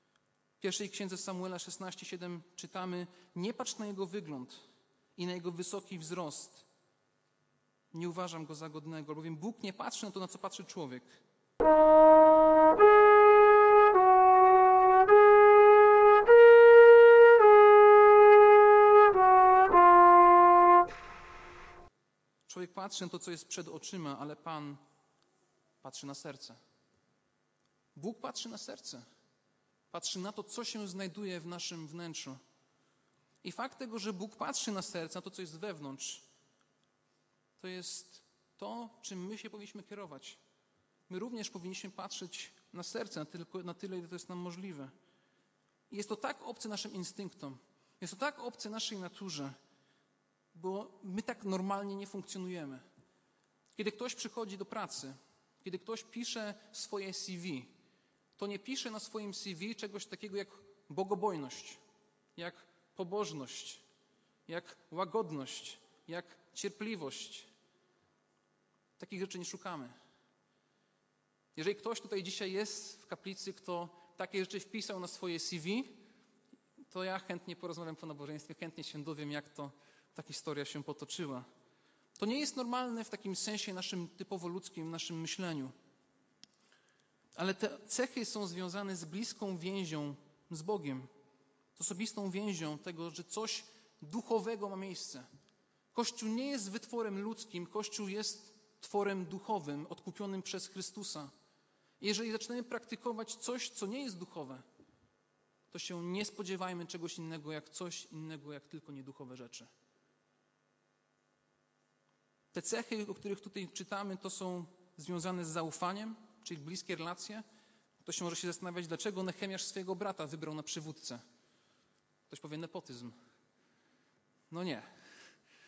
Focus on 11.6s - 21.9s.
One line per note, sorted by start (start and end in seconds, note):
11.60 12.75 D#4
12.78 13.93 G#4
13.93 15.07 F#4
15.07 16.23 G#4
16.27 17.39 A#4
17.39 19.12 G#4
19.12 19.70 F#4
19.71 20.87 F4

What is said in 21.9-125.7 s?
Człowiek patrzy na to, co jest przed oczyma, ale Pan patrzy na serce. Bóg patrzy na serce. Patrzy na to, co się znajduje w naszym wnętrzu. I fakt tego, że Bóg patrzy na serce, na to, co jest wewnątrz, to jest to, czym my się powinniśmy kierować. My również powinniśmy patrzeć na serce, na tyle, na tyle ile to jest nam możliwe. Jest to tak obce naszym instynktom, jest to tak obce naszej naturze, bo my tak normalnie nie funkcjonujemy. Kiedy ktoś przychodzi do pracy, kiedy ktoś pisze swoje CV, to nie pisze na swoim CV czegoś takiego jak bogobojność, jak pobożność, jak łagodność, jak cierpliwość. Takich rzeczy nie szukamy. Jeżeli ktoś tutaj dzisiaj jest w kaplicy, kto takie rzeczy wpisał na swoje CV, to ja chętnie porozmawiam po nabożeństwie, chętnie się dowiem, jak to ta historia się potoczyła. To nie jest normalne w takim sensie naszym typowo ludzkim, naszym myśleniu. Ale te cechy są związane z bliską więzią z Bogiem, z osobistą więzią tego, że coś duchowego ma miejsce. Kościół nie jest wytworem ludzkim, Kościół jest tworem duchowym, odkupionym przez Chrystusa. Jeżeli zaczynamy praktykować coś, co nie jest duchowe, to się nie spodziewajmy czegoś innego, jak coś innego, jak tylko nieduchowe rzeczy. Te cechy, o których tutaj czytamy, to są związane z zaufaniem, czyli bliskie relacje. Ktoś może się zastanawiać, dlaczego Nehemiasz swojego brata wybrał na przywódcę. Ktoś powie nepotyzm. No nie.